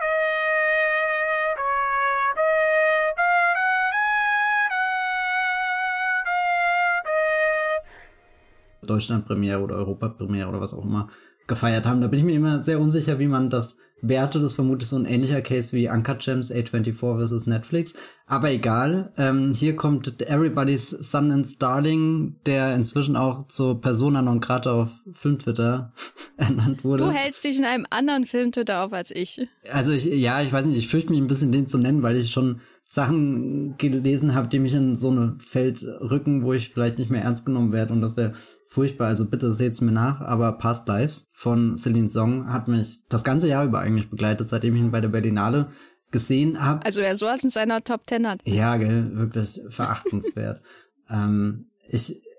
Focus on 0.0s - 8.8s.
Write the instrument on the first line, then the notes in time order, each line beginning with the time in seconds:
trumpet
0.00 D#5
1.56 C#5
2.36 D#5
3.17 F5
3.55 F#5
3.91 G#5
4.70 F#5
6.25 F5
7.05 D#5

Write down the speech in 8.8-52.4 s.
Deutschlandpremiere oder Europapremiere oder was auch immer gefeiert haben. Da bin ich mir immer sehr unsicher, wie man das wertet. Das ist vermutlich so ein ähnlicher Case wie Uncut Gems A24 versus Netflix. Aber egal. Ähm, hier kommt Everybody's Sundance Darling, der inzwischen auch zur Persona non grata auf Filmtwitter ernannt wurde. Du hältst dich in einem anderen Filmtwitter auf als ich. Also ich, ja, ich weiß nicht, ich fürchte mich ein bisschen den zu nennen, weil ich schon Sachen gelesen habe, die mich in so eine Feld rücken, wo ich vielleicht nicht mehr ernst genommen werde und das wäre furchtbar, also bitte seht's mir nach, aber Past Lives von Celine Song hat mich das ganze Jahr über eigentlich begleitet, seitdem ich ihn bei der Berlinale gesehen habe. Also er sowas in seiner Top Ten hat. Ja, gell, wirklich verachtenswert. ähm, ich,